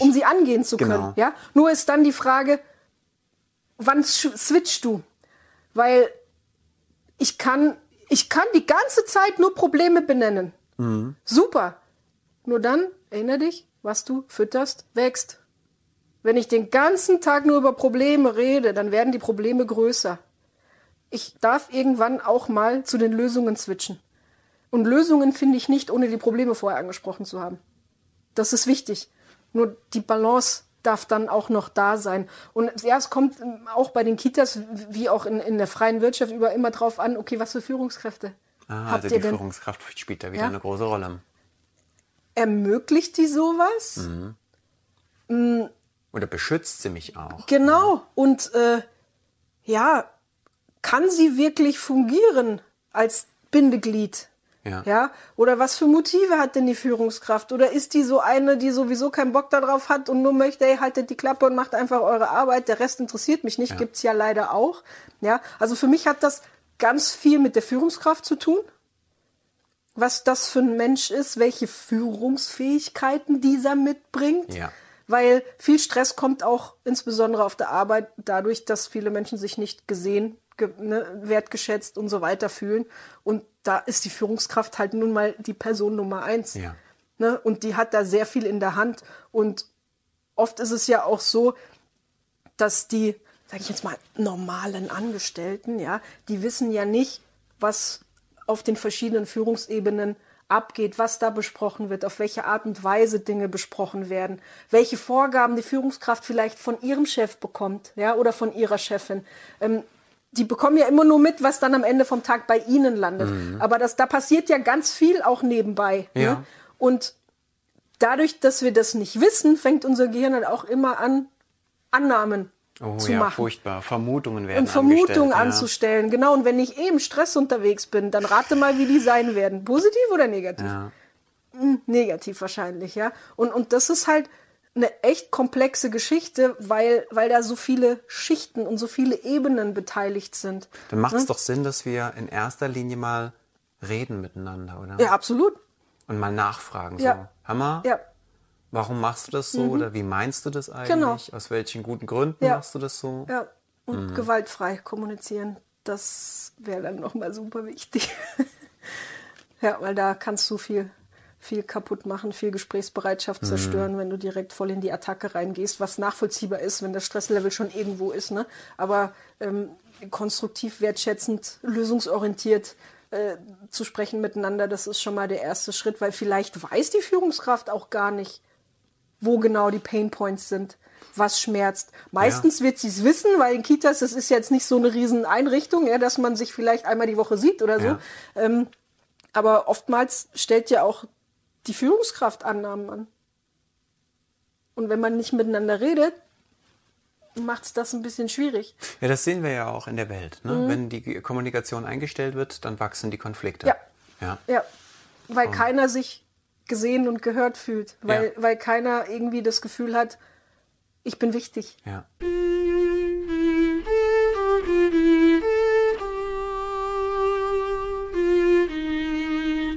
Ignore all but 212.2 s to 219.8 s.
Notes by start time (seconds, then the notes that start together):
212.21 F4
213.28 E4
213.86 A4
214.34 G4
214.66 F4
214.91 E4
215.41 A4
215.99 G4
218.13 F4
218.68 D#4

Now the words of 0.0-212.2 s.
um sie angehen zu können. Genau. Ja? Nur ist dann die Frage, wann switchst du? Weil ich kann, ich kann die ganze Zeit nur Probleme benennen. Mhm. Super. Nur dann, erinnere dich, was du fütterst, wächst. Wenn ich den ganzen Tag nur über Probleme rede, dann werden die Probleme größer. Ich darf irgendwann auch mal zu den Lösungen switchen. Und Lösungen finde ich nicht, ohne die Probleme vorher angesprochen zu haben. Das ist wichtig. Nur die Balance darf dann auch noch da sein. Und ja, es kommt ähm, auch bei den Kitas, wie auch in, in der freien Wirtschaft, über immer drauf an, okay, was für Führungskräfte Ah, habt also ihr die denn? Führungskraft spielt da wieder Ja. eine große Rolle. Ermöglicht die sowas? Oder beschützt sie mich auch? Genau. Und äh, ja, kann sie wirklich fungieren als Bindeglied? Ja. Ja, oder was für Motive hat denn die Führungskraft? Oder ist die so eine, die sowieso keinen Bock darauf hat und nur möchte, ey, haltet die Klappe und macht einfach eure Arbeit, der Rest interessiert mich nicht, Ja. gibt's ja leider auch. Ja, also für mich hat das ganz viel mit der Führungskraft zu tun. Was das für ein Mensch ist, welche Führungsfähigkeiten dieser mitbringt. Ja. Weil viel Stress kommt auch insbesondere auf der Arbeit dadurch, dass viele Menschen sich nicht gesehen, ge ne, wertgeschätzt und so weiter fühlen. Und da ist die Führungskraft halt nun mal die Person Nummer eins. Ja. Ne? Und die hat da sehr viel in der Hand. Und oft ist es ja auch so, dass die, sage ich jetzt mal, normalen Angestellten, ja, die wissen ja nicht, was auf den verschiedenen Führungsebenen abgeht, was da besprochen wird, auf welche Art und Weise Dinge besprochen werden, welche Vorgaben die Führungskraft vielleicht von ihrem Chef bekommt, ja, oder von ihrer Chefin. Ähm, die bekommen ja immer nur mit, was dann am Ende vom Tag bei ihnen landet. Aber das, da passiert ja ganz viel auch nebenbei. Ja. Ne? Und dadurch, dass wir das nicht wissen, fängt unser Gehirn halt auch immer an, Annahmen Oh zu ja, machen. furchtbar. Vermutungen werden Und Vermutungen ja. anzustellen. Genau, und wenn ich eh im Stress unterwegs bin, dann rate mal, wie die sein werden. Positiv oder negativ? Ja. Negativ wahrscheinlich, ja. Und, und das ist halt eine echt komplexe Geschichte, weil, weil da so viele Schichten und so viele Ebenen beteiligt sind. Dann macht es doch Sinn, dass wir in erster Linie mal reden miteinander, oder? Ja, absolut. Und mal nachfragen. Ja. So, Hammer, Ja, warum machst du das so? Oder wie meinst du das eigentlich? Genau. Aus welchen guten Gründen Ja. machst du das so? ja. Und Mhm. gewaltfrei kommunizieren, das wäre dann nochmal super wichtig. ja, weil da kannst du viel, viel kaputt machen, viel Mhm. Gesprächsbereitschaft zerstören, wenn du direkt voll in die Attacke reingehst, was nachvollziehbar ist, wenn das Stresslevel schon irgendwo ist. Ne? Aber ähm, konstruktiv, wertschätzend, lösungsorientiert äh, zu sprechen miteinander, das ist schon mal der erste Schritt, weil vielleicht weiß die Führungskraft auch gar nicht, wo genau die Pain Points sind, was schmerzt. Meistens wird sie es wissen, weil in Kitas, das ist jetzt nicht so eine riesen Einrichtung, ja, dass man sich vielleicht einmal die Woche sieht oder so. Ja. Ähm, aber oftmals stellt ja auch die Führungskraft Annahmen an. Und wenn man nicht miteinander redet, macht es das ein bisschen schwierig. Ja, das sehen wir ja auch in der Welt. Ne? Wenn die Kommunikation eingestellt wird, dann wachsen die Konflikte. Mhm. Ja. ja. Ja, weil keiner sich gesehen und gehört fühlt, weil, Ja. weil keiner irgendwie das Gefühl hat, ich bin wichtig. Ja.